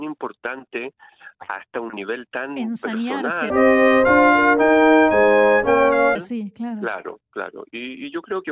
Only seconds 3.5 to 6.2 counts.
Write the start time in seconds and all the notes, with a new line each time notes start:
3.50 C4 G4 C5 D#5
4.04 D4 F4 F5
4.35 A#4
4.57 D#4 G5
5.10 G#3 C5 G#5
5.62 A#3 C#4 C#5 G5
5.91 F5